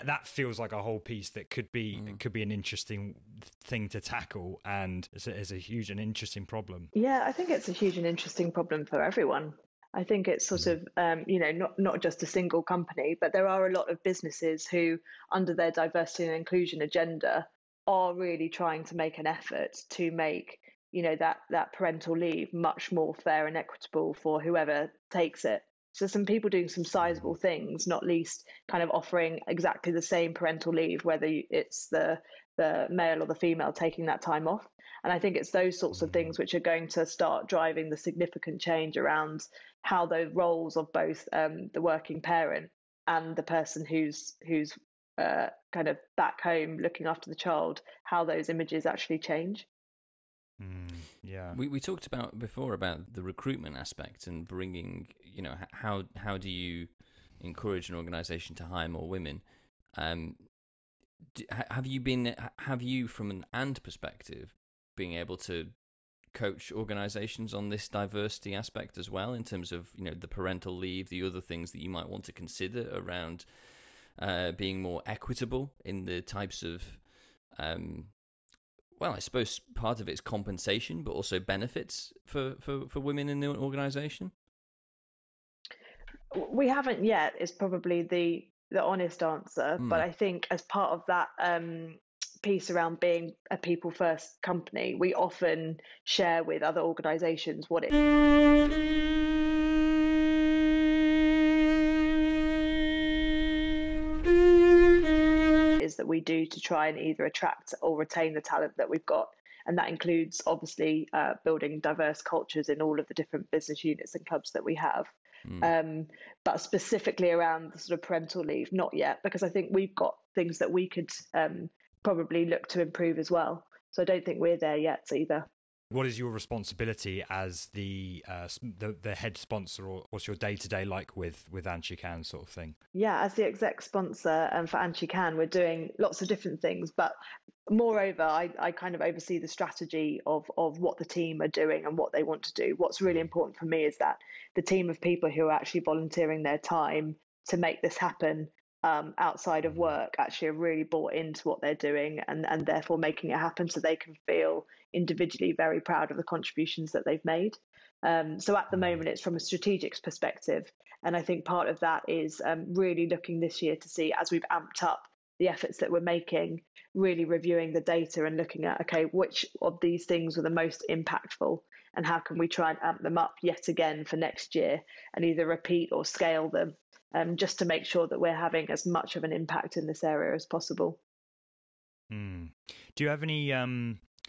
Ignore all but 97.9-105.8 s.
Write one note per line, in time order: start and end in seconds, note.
97.90 98.69 D4
98.69 104.22 D#4
104.24 105.03 F4
105.03 105.80 D#4